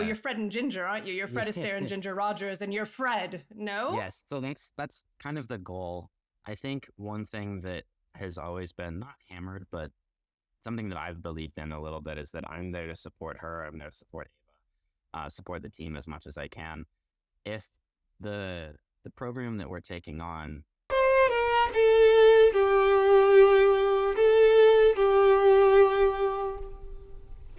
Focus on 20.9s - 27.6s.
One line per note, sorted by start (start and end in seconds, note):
20.90 21.28 C5
21.28 21.69 A#4
21.74 22.53 A4
22.53 24.15 G4
24.15 24.95 A4
24.95 26.58 G4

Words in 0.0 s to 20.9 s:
you're Fred and Ginger aren't you you're Fred Astaire and Ginger Rogers and you're Fred no Yes. So that's that's kind of the goal. I think one thing that has always been not hammered, but something that I've believed in a little bit is that I'm there to support her. I'm there to support Eva, uh, support the team as much as I can. If the the program that we're taking on